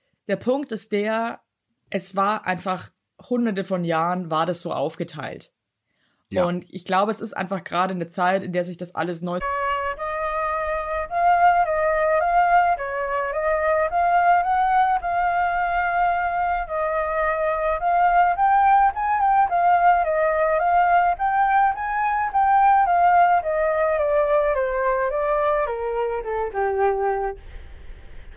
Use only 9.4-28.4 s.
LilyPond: \new Staff \with { instrumentName = "flute" } { \time 4/4 \tempo 4 = 107 cis''4 dis''2 f''4 | dis''4 f''4 cis''4 dis''4 | f''4 fis''4 f''2~ | f''4 dis''2 f''4 |
g''4 gis''8 g''8 f''4 dis''4 | f''4 g''4 gis''4 g''4 | f''4 dis''4 d''4 c''4 | d''4 ais'4 a'8 g'4. | }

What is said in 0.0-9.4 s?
der Punkt ist der, es war einfach hunderte von Jahren war das so aufgeteilt. Ja. Und ich glaube, es ist einfach gerade eine Zeit, in der sich das alles neu